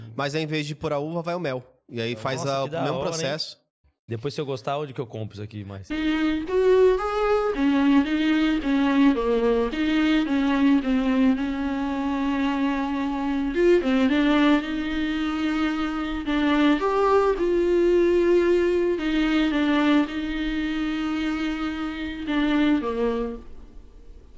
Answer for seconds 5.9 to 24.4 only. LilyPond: \new Staff \with { instrumentName = "viola" } { \time 4/4 \tempo 4 = 110 dis'4 fis'4 gis'4 cis'4 | dis'4 cis'4 ais4 dis'4 | cis'4 c'4 cis'2~ | cis'2 f'8 c'8 d'4 |
dis'2. d'4 | g'4 f'2. | dis'4 d'4 dis'2~ | dis'2 d'4 ais4 | }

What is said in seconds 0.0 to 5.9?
Mas aí, em vez de pôr a uva, vai o mel. E aí faz Nossa, a- que o mesmo hora, processo. Depois, se eu gostar, onde que eu compro isso aqui mais?